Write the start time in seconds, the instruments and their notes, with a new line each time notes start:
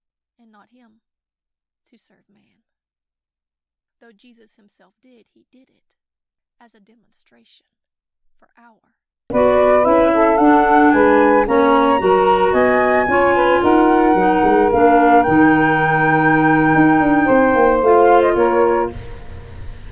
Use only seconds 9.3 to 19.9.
9.30 tuba B3, clarinet F#4, saxophone B4, flute D5
9.82 tuba C#4, clarinet E4, flute E5
10.13 saxophone A4
10.37 tuba D4, clarinet D4, flute F#5
10.91 tuba G#3, saxophone B4, flute G#5
11.45 tuba A#3, clarinet C#4, saxophone C#5, flute A#5
11.98 tuba F#3, clarinet F#4, saxophone A#4
12.52 tuba B3, saxophone D#5, flute G#5
13.07 tuba C#4, clarinet F4, saxophone C#5
13.34 saxophone B4
13.61 tuba D#4, saxophone A#4, flute F#5
14.14 tuba F#3, clarinet D#4
14.43 tuba G#3
14.72 tuba A#3, clarinet D4, flute F5
15.22 tuba D#3, clarinet D#4, flute G5
16.74 tuba D#4
17.00 tuba D4
17.25 tuba C4, saxophone C5
17.54 tuba A#3
17.81 tuba A3, clarinet F4, flute F5
18.21 flute D#5
18.35 tuba A#3, saxophone A#4, flute C#5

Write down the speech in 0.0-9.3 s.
and not Him to serve man. Though Jesus Himself did, He did it as a demonstration for our